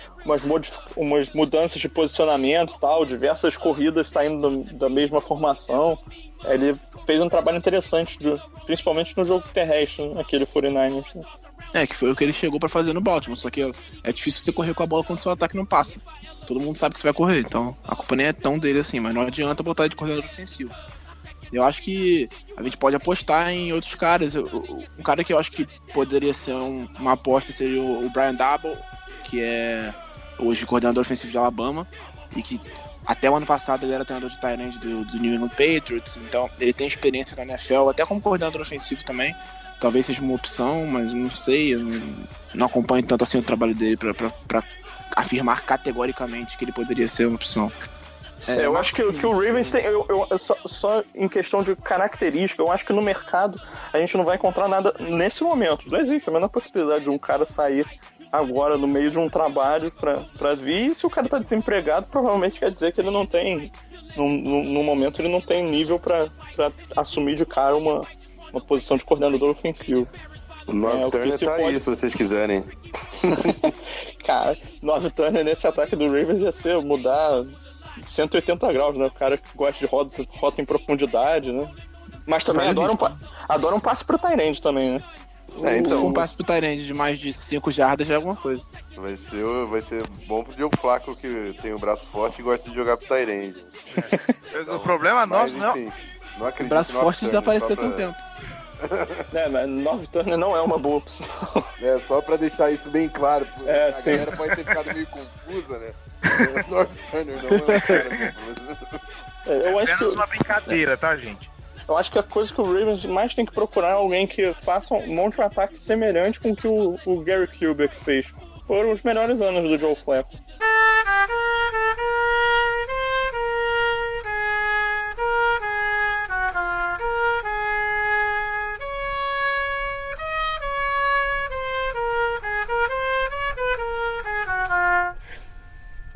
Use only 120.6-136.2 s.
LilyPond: \new Staff \with { instrumentName = "oboe" } { \time 4/4 \tempo 4 = 132 a'4 g'8 ais'4 a'8 ais'4~ | ais'4 c''4 ais'2 | gis'2 ais'4 gis'4~ | gis'8 fis'8 f'4 ais'4 gis'4~ |
gis'2 cis''2~ | cis''4 dis''4 cis''2 | c''4 ais'4 gis'8 ais'8 c''4 | cis''8 b'8 ais'4 gis'8 fis'8 f'4 | }